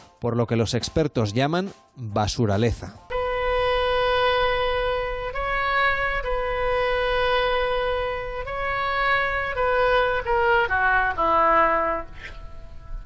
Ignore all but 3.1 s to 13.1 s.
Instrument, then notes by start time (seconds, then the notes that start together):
oboe
3.10 B4
5.33 C#5
6.23 B4
8.45 C#5
9.55 B4
10.25 A#4
10.69 F#4
11.16 E4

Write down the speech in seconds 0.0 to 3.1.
por lo que los expertos llaman basuraleza.